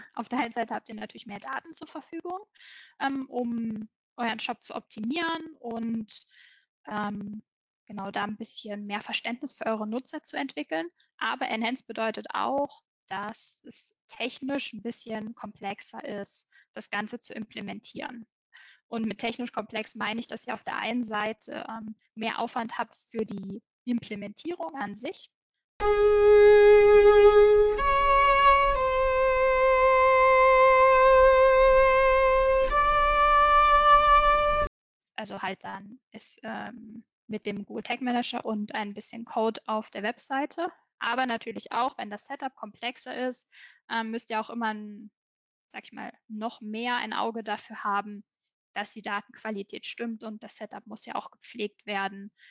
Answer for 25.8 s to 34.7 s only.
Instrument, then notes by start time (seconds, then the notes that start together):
viola
25.80 G#4
27.77 C#5
28.75 C5
32.69 D5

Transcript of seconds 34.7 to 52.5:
also halt dann ist ähm, mit dem Google Tag Manager und ein bisschen Code auf der Webseite. Aber natürlich auch, wenn das Setup komplexer ist, ähm, müsst ihr auch immer, ein, sag ich mal, noch mehr ein Auge dafür haben, dass die Datenqualität stimmt und das Setup muss ja auch gepflegt werden.